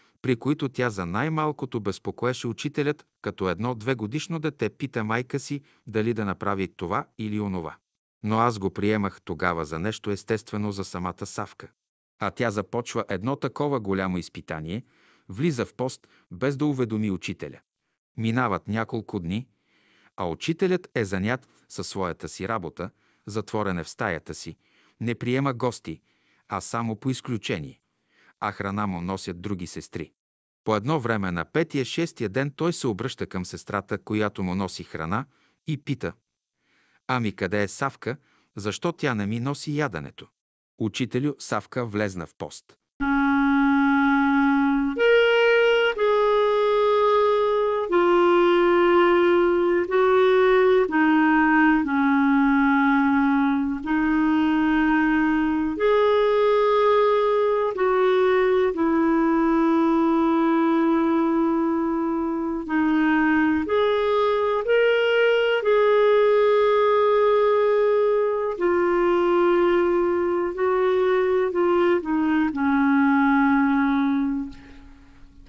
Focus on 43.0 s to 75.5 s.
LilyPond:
\new Staff \with { instrumentName = "clarinet" } { \time 4/4 \tempo 4 = 61 cis'2 ais'4 gis'4~ | gis'4 f'2 fis'4 | dis'4 cis'2 dis'4~ | dis'4 gis'2 fis'4 |
e'1 | dis'4 gis'4 ais'4 gis'4~ | gis'2 f'2 | fis'4 f'8 dis'8 cis'2 | }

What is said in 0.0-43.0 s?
при които тя за най-малкото безпокоеше учителят, като едно две годишно дете пита майка си дали да направи това или онова. Но аз го приемах тогава за нещо естествено за самата Савка. А тя започва едно такова голямо изпитание, влиза в пост, без да уведоми учителя. Минават няколко дни, а учителят е занят със своята си работа, затворен е в стаята си, не приема гости, а само по изключение. А храна му носят други сестри. По едно време на петия-шестия ден той се обръща към сестрата, която му носи храна, и пита Ами къде е Савка? Защо тя не ми носи яденето? Учителю Савка влезна в пост.